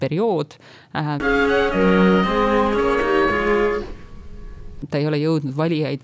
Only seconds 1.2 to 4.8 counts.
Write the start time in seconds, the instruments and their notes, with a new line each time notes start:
1.20 cello C#4, clarinet G#4, oboe F5
1.47 oboe F#5
1.70 cello F#3, clarinet A#4, oboe D#5
2.23 cello G#3 C4, clarinet G#4
2.73 cello A#3 C#4, oboe C#5
3.01 cello D#4, clarinet G4
3.28 cello G#3 F4, clarinet G#4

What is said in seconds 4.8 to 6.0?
ta ei ole jõudnud valijaid